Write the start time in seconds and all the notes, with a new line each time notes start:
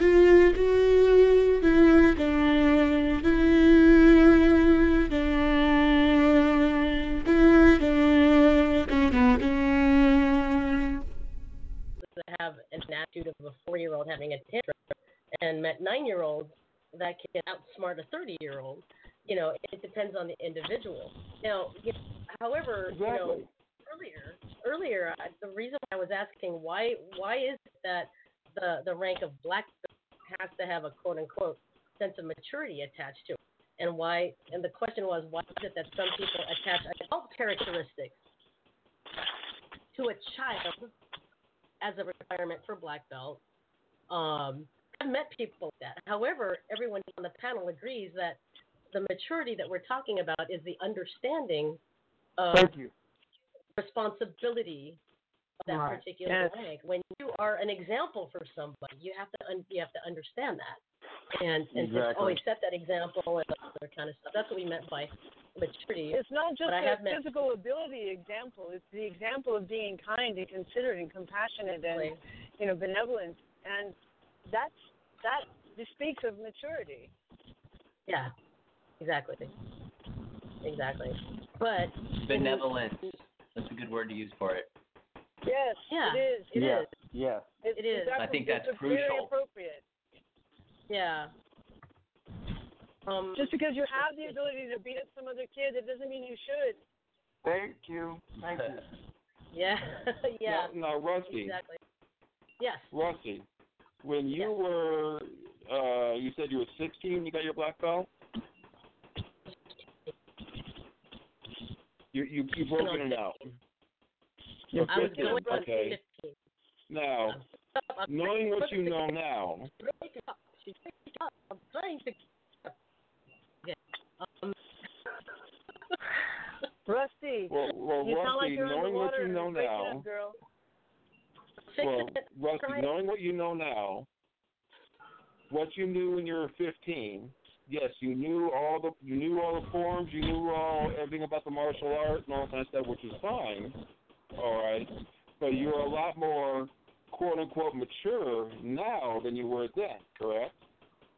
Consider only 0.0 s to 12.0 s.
0.00 F4
0.55 F#4
1.62 E4
2.17 D4
3.23 E4
5.09 D4
7.26 E4
7.79 D4
8.89 C#4
9.12 B3
9.40 C#4